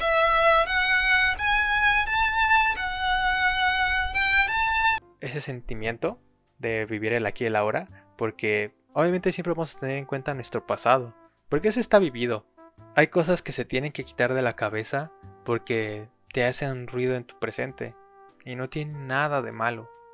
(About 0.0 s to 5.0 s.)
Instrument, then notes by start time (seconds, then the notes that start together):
violin
0.00 E5
0.66 F#5
1.38 G#5
2.06 A5
2.76 F#5
4.13 G5
4.47 A5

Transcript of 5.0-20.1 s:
ese sentimiento de vivir el aquí y el ahora, porque obviamente siempre vamos a tener en cuenta nuestro pasado, porque eso está vivido. Hay cosas que se tienen que quitar de la cabeza porque te hacen ruido en tu presente y no tienen nada de malo.